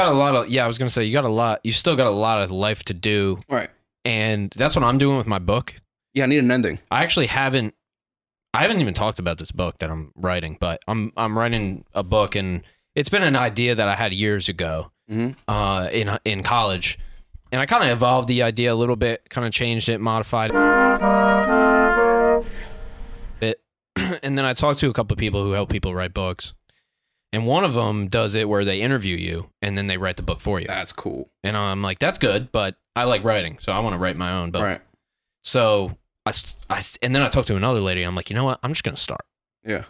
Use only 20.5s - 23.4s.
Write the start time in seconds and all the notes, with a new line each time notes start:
20.50 G#3 D4 F4 A#4
20.72 C4
20.97 G3 A#3 A#4 D#5
21.43 A3 C4 F4
21.92 A#3 C#5
22.18 D#5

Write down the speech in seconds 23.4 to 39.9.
it, and then I talked to a couple of people who help people write books, and one of them does it where they interview you and then they write the book for you, That's cool. and I'm like, that's good, but I like writing, so I want to write my own book. Right. So I, I and then I talked to another lady. I'm like, you know what? I'm just gonna start. Yeah.